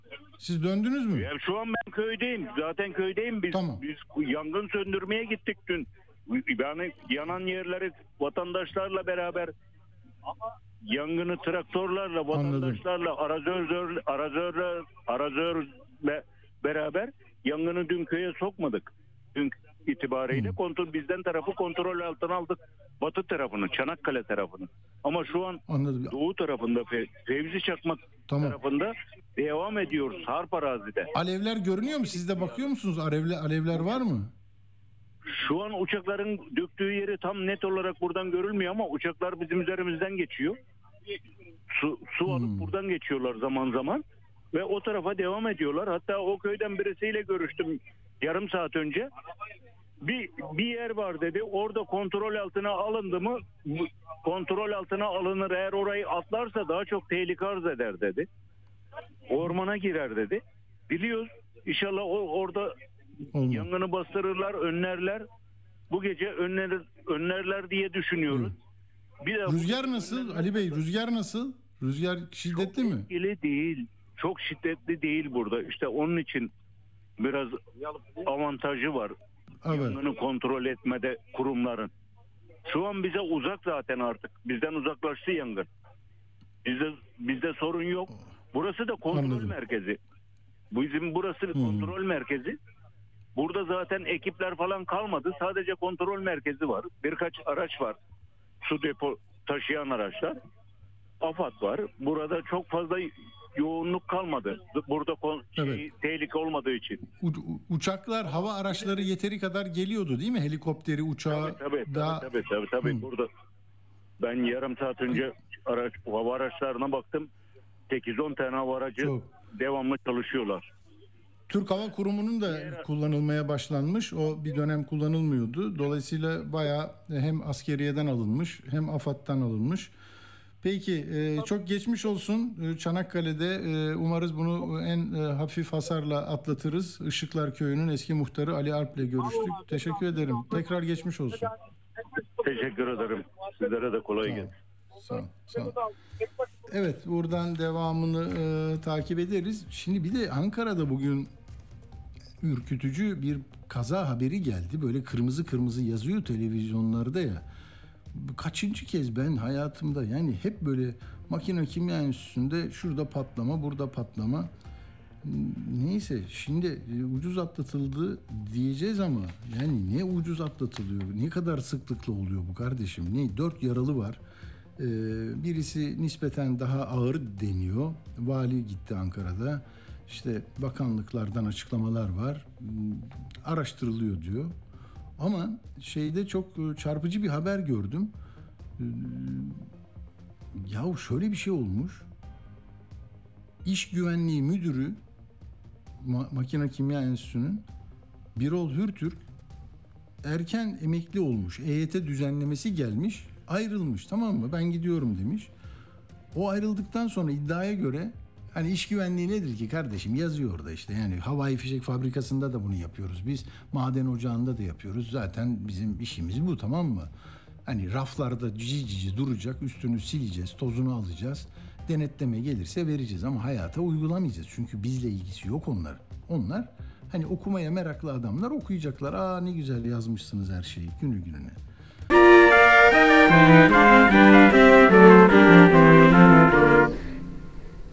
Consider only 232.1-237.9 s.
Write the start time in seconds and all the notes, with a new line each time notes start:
232.10 A#3 F4 D5 A#5
232.51 A#4 F5
232.91 D#4 D#5 G5
233.08 D5
233.29 E3 D#4 C5
233.48 B4
233.67 G#3 C5 F5
233.74 D4
233.87 C4
234.09 G3 D4 B4 G5
234.32 F5
234.50 C4 G4 E5
234.88 F#3 A3 A4 D5
235.09 C5
235.28 G3 D4 G4 A#4
235.48 F3
235.70 E3 C4 C5
236.10 F3 F4 A4
236.30 E3
236.51 D3 A#3 A#4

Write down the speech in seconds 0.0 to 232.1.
Siz döndünüz mü? Ya şu an ben köydeyim. Zaten köydeyim. Biz, tamam. biz yangın söndürmeye gittik dün. Yani yanan yerleri vatandaşlarla beraber yangını traktörlerle vatandaşlarla arazör arazörle arazörle beraber yangını dün köye sokmadık. Dün itibariyle hmm. kontrol bizden tarafı kontrol altına aldık. Batı tarafını, Çanakkale tarafını. Ama şu an Anladım. doğu tarafında Fevzi Çakmak tamam. tarafında devam ediyor Sarp arazide. Alevler görünüyor mu? Siz de bakıyor musunuz? Alevler, alevler var mı? Şu an uçakların döktüğü yeri tam net olarak buradan görülmüyor ama uçaklar bizim üzerimizden geçiyor. Su, su alıp hmm. buradan geçiyorlar zaman zaman ve o tarafa devam ediyorlar. Hatta o köyden birisiyle görüştüm yarım saat önce. Bir, bir yer var dedi. Orada kontrol altına alındı mı kontrol altına alınır. Eğer orayı atlarsa daha çok tehlike arz eder dedi. Ormana girer dedi. Biliyoruz. İnşallah o orada Olmaz. yangını bastırırlar, önlerler. Bu gece önler, önlerler diye düşünüyoruz. Bir de rüzgar nasıl Ali Bey? Rüzgar nasıl? Rüzgar şiddetli çok mi? Etkili değil. Çok şiddetli değil burada. İşte onun için biraz avantajı var. Evet. Yangını kontrol etmede kurumların. Şu an bize uzak zaten artık. Bizden uzaklaştı yangın. Bizde bizde sorun yok. Burası da kontrol Anladım. merkezi. Bizim burası hmm. kontrol merkezi. Burada zaten ekipler falan kalmadı. Sadece kontrol merkezi var. Birkaç araç var. Su depo taşıyan araçlar. AFAD var. Burada çok fazla yoğunluk kalmadı. Burada şey, evet. tehlike olmadığı için. U- uçaklar, hava araçları yeteri kadar geliyordu değil mi? Helikopteri, uçağı. Tabii tabii. Daha... tabii, tabii, tabii, tabii. Burada ben yarım saat önce araç, hava araçlarına baktım. 8-10 tane hava aracı Çok. devamlı çalışıyorlar. Türk Hava Kurumu'nun da kullanılmaya başlanmış. O bir dönem kullanılmıyordu. Dolayısıyla bayağı hem askeriyeden alınmış hem AFAD'dan alınmış. Peki e, çok geçmiş olsun e, Çanakkale'de e, umarız bunu en hafif hasarla atlatırız. Işıklar Köyü'nün eski muhtarı Ali Alp ile görüştük. Teşekkür ederim. Tekrar geçmiş olsun. Teşekkür ederim. Sizlere de kolay gelsin. Sağ ol, sağ ol. Evet buradan devamını e, takip ederiz. Şimdi bir de Ankara'da bugün ürkütücü bir kaza haberi geldi. Böyle kırmızı kırmızı yazıyor televizyonlarda ya. Kaçıncı kez ben hayatımda yani hep böyle makine kimya enstitüsünde şurada patlama burada patlama. Neyse şimdi e, ucuz atlatıldı diyeceğiz ama yani ne ucuz atlatılıyor? Ne kadar sıklıkla oluyor bu kardeşim? Ne dört yaralı var. Ee, birisi nispeten daha ağır deniyor. Vali gitti Ankara'da. İşte bakanlıklardan açıklamalar var. Hmm, Araştırılıyor diyor. Ama şeyde çok e, çarpıcı bir haber gördüm. Ee, Yahu şöyle bir şey olmuş. İş güvenliği müdürü Ma- Makine Kimya Enstitüsü'nün Birol Hürtürk erken emekli olmuş. EYT düzenlemesi gelmiş, ayrılmış tamam mı? Ben gidiyorum demiş. O ayrıldıktan sonra iddiaya göre hani iş güvenliği nedir ki kardeşim yazıyor orada işte yani havai fişek fabrikasında da bunu yapıyoruz biz maden ocağında da yapıyoruz zaten bizim işimiz bu tamam mı? Hani raflarda cici cici duracak üstünü sileceğiz tozunu alacağız denetleme gelirse vereceğiz ama hayata uygulamayacağız çünkü bizle ilgisi yok onlar. Onlar hani okumaya meraklı adamlar okuyacaklar aa ne güzel yazmışsınız her şeyi günü gününe.